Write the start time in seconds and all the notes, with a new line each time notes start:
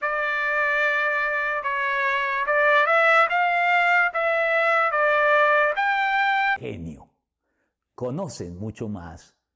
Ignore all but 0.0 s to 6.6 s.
0.01 D5
1.63 C#5
2.46 D5
2.86 E5
3.29 F5
4.13 E5
4.91 D5
5.76 G5